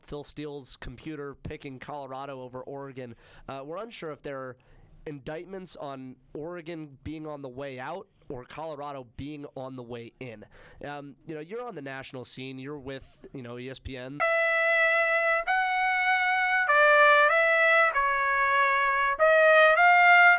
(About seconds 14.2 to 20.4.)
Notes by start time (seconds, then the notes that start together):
14.20 E5
15.46 F#5
16.67 D5
17.29 E5
17.93 C#5
19.18 D#5
19.76 F5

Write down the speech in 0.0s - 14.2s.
Phil Steele's computer picking Colorado over Oregon. Uh, we're unsure if they're indictments on Oregon being on the way out or Colorado being on the way in. Um, you know, you're on the national scene. You're with you know ESPN,